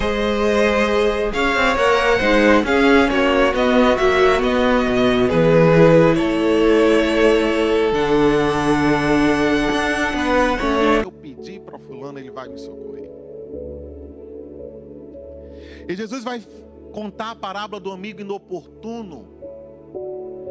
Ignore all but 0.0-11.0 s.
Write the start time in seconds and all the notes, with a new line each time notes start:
0.00 G#3 G#4 C5 D#5
1.32 C#4 C#5 F5
1.56 C4
1.75 A#3 A#4 F#5
2.18 G#3 D#4 C5
2.63 C#4 G#4 F5
3.09 A#3 F#4 C#5
3.53 B3 D#5
3.97 F#3 A#3 E5
4.39 B3 D#5
4.87 B2
5.27 E3 G#4 B4
5.76 E4
6.15 A3 A4 C#5
7.92 D3 D4 F#5
9.71 D4
10.13 B3 B4
10.58 A3 C#4 C#5
10.80 D4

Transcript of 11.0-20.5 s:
eu pedir para fulano, ele vai me socorrer. E Jesus vai contar a parábola do amigo inoportuno.